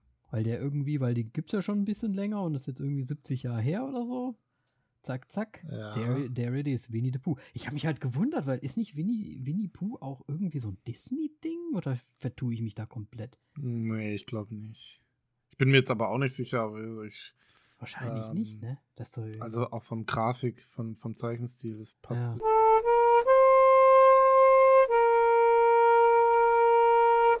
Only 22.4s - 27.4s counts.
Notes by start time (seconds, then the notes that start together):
22.40 A4
22.82 A#4
23.24 C5
24.87 A#4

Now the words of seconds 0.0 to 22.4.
Weil der irgendwie, weil die gibt's ja schon ein bisschen länger und ist jetzt irgendwie 70 Jahre her oder so. Zack, zack. Ja. Der, der it is, Winnie the Pooh. Ich habe mich halt gewundert, weil ist nicht Winnie, Winnie Pooh auch irgendwie so ein Disney-Ding oder vertue ich mich da komplett? Nee, ich glaube nicht. Ich bin mir jetzt aber auch nicht sicher, aber ich Wahrscheinlich ähm, nicht, ne? also auch vom Grafik, vom, vom Zeichenstil, das passt ja.